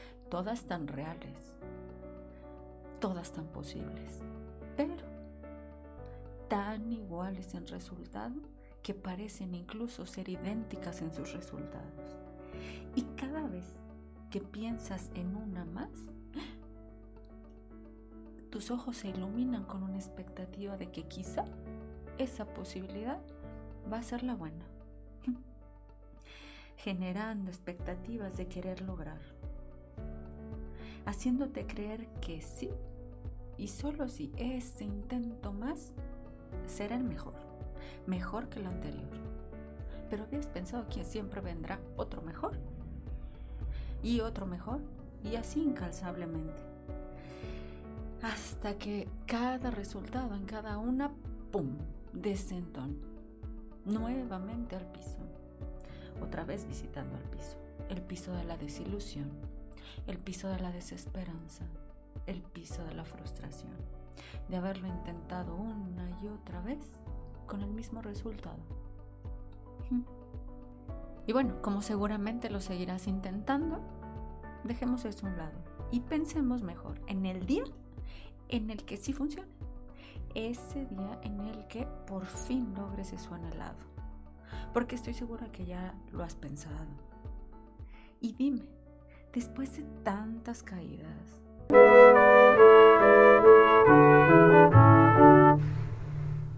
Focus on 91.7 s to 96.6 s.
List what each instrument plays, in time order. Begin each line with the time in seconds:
91.70 tuba G#3, trombone B3, horn B4, trumpet E5
92.14 trumpet D5
92.55 tuba A3, trombone E4, horn A4, trumpet C#5
92.99 tuba G#3, horn B4, trumpet D5
93.41 tuba A3, horn A4, trumpet C#5
93.85 tuba D3, trombone F#4, trumpet B4
94.26 tuba E3, trombone E4, horn G#4
94.50 trombone D4
94.71 tuba A2, trombone C#4, horn E4, trumpet A4
95.14 tuba D3, trombone D4, horn F#4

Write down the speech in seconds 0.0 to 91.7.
todas tan reales, todas tan posibles, pero tan iguales en resultado que parecen incluso ser idénticas en sus resultados. Y cada vez que piensas en una más, tus ojos se iluminan con una expectativa de que quizá esa posibilidad va a ser la buena, generando expectativas de querer lograr haciéndote creer que sí y solo si ese intento más será el mejor, mejor que el anterior. Pero habías pensado que siempre vendrá otro mejor y otro mejor y así incalzablemente. Hasta que cada resultado en cada una, ¡pum!, descendón nuevamente al piso. Otra vez visitando el piso, el piso de la desilusión, el piso de la desesperanza, el piso de la frustración, de haberlo intentado una y otra vez con el mismo resultado. Y bueno, como seguramente lo seguirás intentando, dejemos eso a un lado y pensemos mejor en el día en el que sí funcione. Ese día en el que por fin logres eso anhelado. Porque estoy segura que ya lo has pensado. Y dime, después de tantas caídas,